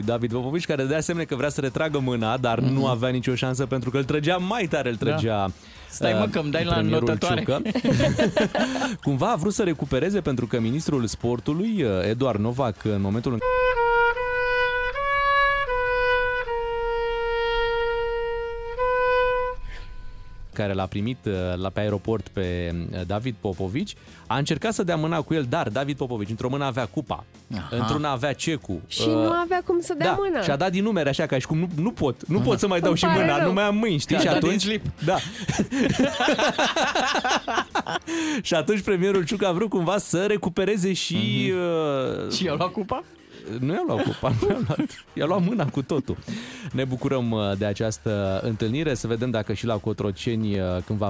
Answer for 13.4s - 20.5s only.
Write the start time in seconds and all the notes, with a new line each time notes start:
13.40 B4
13.75 A#4
14.15 B4
14.93 C#5
15.67 B4
16.46 A#4
18.77 B4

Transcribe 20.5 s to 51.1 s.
care l-a primit uh, la pe aeroport pe uh, David Popovici, a încercat să dea mâna cu el, dar David Popovici, într-o mână avea cupa, Aha. într-una avea cecul. Și nu avea cum să dea da, mână. și a dat din numere așa ca și cum nu, nu pot, nu pot să mai dau Îmi și pare mâna, rău. nu mai am mâini, știi? Da, și a dat atunci, din slip. Da. și atunci premierul Ciucă a vrut cumva să recupereze și... Uh, Și i-au luat cupa? nu i-a luat cupa, nu i-a luat, i-a luat mâna cu totul. Ne bucurăm uh, de această întâlnire, să vedem dacă și la Cotroceni uh, când va